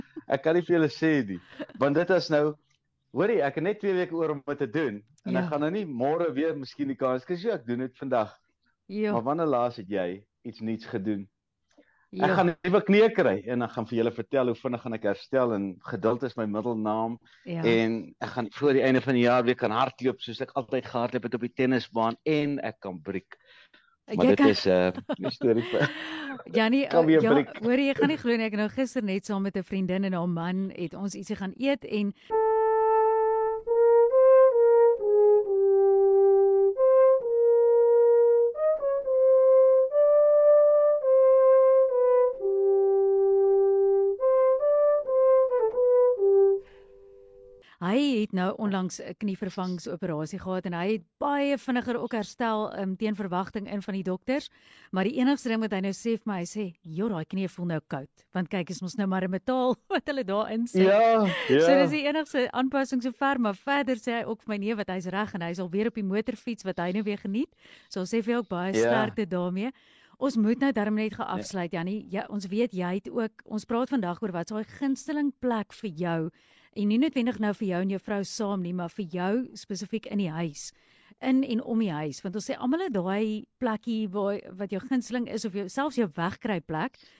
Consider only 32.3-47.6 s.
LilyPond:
\new Staff \with { instrumentName = "horn" } { \time 4/4 \tempo 4 = 134 a'2. ais'4 | c''4 ais'4 gis'4 g'4~ | g'2 c''4 ais'4~ | ais'2 dis''8 cis''8 c''4~ |
c''4 d''2~ d''8 c''8~ | c''4. b'4 g'4.~ | g'2~ g'8 c''4 d''8~ | d''8 c''4 b'16 a'16 b'4 g'4 | }